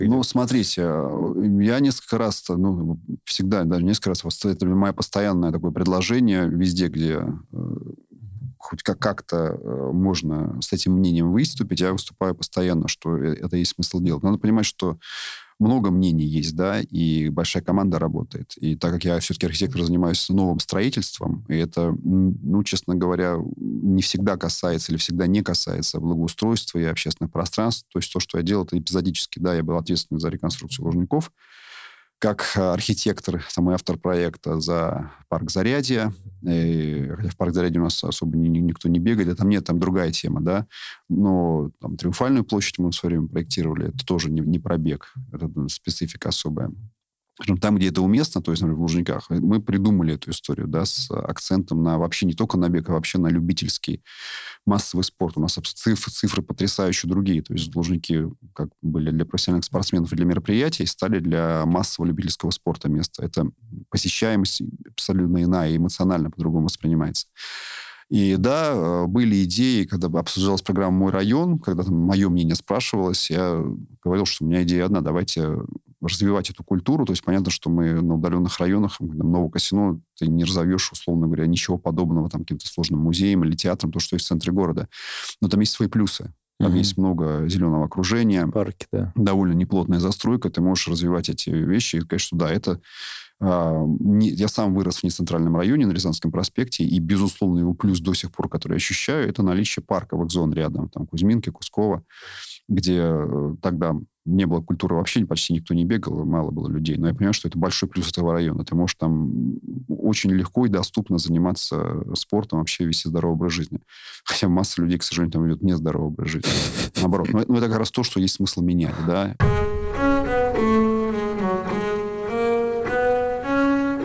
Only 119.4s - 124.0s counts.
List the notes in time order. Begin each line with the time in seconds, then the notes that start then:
119.40 G#3
119.96 C#4
120.25 B3
120.57 A3
121.13 G#3
121.40 F#3
121.71 G#3
122.28 A#3
122.87 B3
123.43 C#4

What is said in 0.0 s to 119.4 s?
Ну, смотрите, я несколько раз, ну, всегда, даже несколько раз, это мое постоянное такое предложение везде, где хоть как- как-то э, можно с этим мнением выступить, я выступаю постоянно, что э, это есть смысл делать. Надо понимать, что много мнений есть, да, и большая команда работает. И так как я все-таки архитектор, занимаюсь новым строительством, и это, ну, честно говоря, не всегда касается или всегда не касается благоустройства и общественных пространств. То есть то, что я делал, это эпизодически, да, я был ответственный за реконструкцию Лужников, как архитектор, самый автор проекта за парк Зарядье. Хотя в парк Зарядье у нас особо ни, никто не бегает, там нет, там другая тема, да. Но там Триумфальную площадь мы в свое время проектировали, это тоже не, не пробег, это специфика особая скажем, там, где это уместно, то есть, например, в Лужниках, мы придумали эту историю, да, с акцентом на вообще не только на бег, а вообще на любительский массовый спорт. У нас цифры, цифры потрясающие другие. То есть Лужники как были для профессиональных спортсменов и для мероприятий, стали для массового любительского спорта место. Это посещаемость абсолютно иная, эмоционально по-другому воспринимается. И да, э, были идеи, когда обсуждалась программа «Мой район», когда там мое мнение спрашивалось, я говорил, что у меня идея одна, давайте развивать эту культуру. То есть понятно, что мы на удаленных районах, нового касино, ты не разовьешь, условно говоря, ничего подобного там каким-то сложным музеем или театром, то, что есть в центре города. Но там есть свои плюсы. Там угу. есть много зеленого окружения. Парки, да. Довольно неплотная застройка. Ты можешь развивать эти вещи и сказать, что да, это я сам вырос в нецентральном районе на Рязанском проспекте, и, безусловно, его плюс до сих пор, который я ощущаю, это наличие парковых зон рядом, там Кузьминки, Кускова, где э, тогда не было культуры вообще, почти никто не бегал, мало было людей. Но я понимаю, что это большой плюс этого района. Ты можешь там очень легко и доступно заниматься спортом, вообще вести здоровый образ жизни. Хотя масса людей, к сожалению, там ведет нездоровый образ жизни. Наоборот. Но, но это как раз то, что есть смысл менять. Да?